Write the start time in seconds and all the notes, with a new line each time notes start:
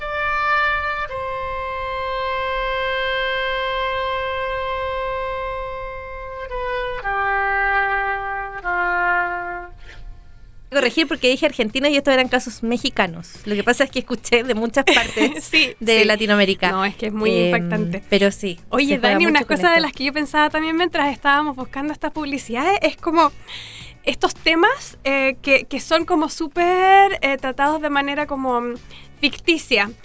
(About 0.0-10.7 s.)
0.00 D5
1.09 C5
6.49 B4
7.02 G4
8.62 F4